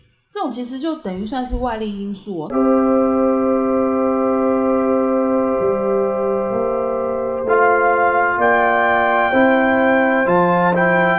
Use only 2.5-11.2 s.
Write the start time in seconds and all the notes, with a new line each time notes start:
2.50 C4 G4 C5 E5
5.59 G3
6.50 A#3
7.44 A3 F4 F5
8.37 A#3 D5 G5
9.30 C4 E4 C5
10.26 F3 F4 A5
10.74 E4 G5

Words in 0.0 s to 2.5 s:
这种其实就等于算是外力因素哦。